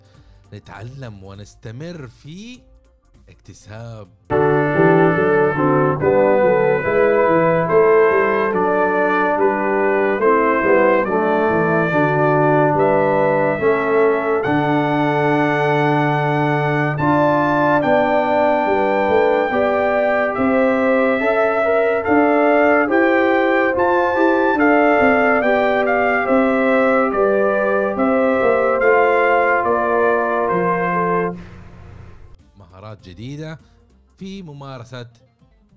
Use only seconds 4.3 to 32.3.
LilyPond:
<<
  \new Staff \with { instrumentName = "trumpet" } { \time 4/4 \tempo 4 = 71 a'2 b'2 | c''4 d''4 b'4 c''4 | d''2 e''2 | fis''2. a''4 |
g''2. e''4~ | e''4 f''4 g''4 a''4 | f''4 g''8 f''8 e''4 d''4 | e''4 f''4 d''4 c''4 | }
  \new Staff \with { instrumentName = "horn" } { \time 4/4 fis'8 g'8 a'8 fis'8 d'8 a'8 b'4 | a'2 g'4 e'4 | d'8 e'8 fis'4 b'4 a'4~ | a'2. d''4~ |
d''4 b'4 d''4 c''4 | e''4 d''4 c''2 | d''2 c''4 b'4 | c''2 ais'4. a'8 | }
  \new Staff \with { instrumentName = "trombone" } { \time 4/4 d'4. c'8 b4 e'4~ | e'4 d'2 c'8 b8 | a4 d'2 cis'4 | d'2. f'4 |
d'2 g'2 | a'8 ais'8 a'4 g'4 f'8 g'8 | a'4 g'2.~ | g'4 f'2. | }
  \new Staff \with { instrumentName = "tuba" } { \time 4/4 d8 e8 fis8 d8 g8 fis8 gis8 e8 | a8 g8 fis4 g4 a8 g8 | fis8 e8 d4 g4 a4 | d2. d'4 |
b4 g8 a8 b4 c'4 | cis'4 d'4 e'4 f'8 e'8 | d'8 c'8 b4 c'4 g4 | c'8 ais8 a4 ais4 f4 | }
>>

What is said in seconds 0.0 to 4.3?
ونتعلم ونستمر في اكتساب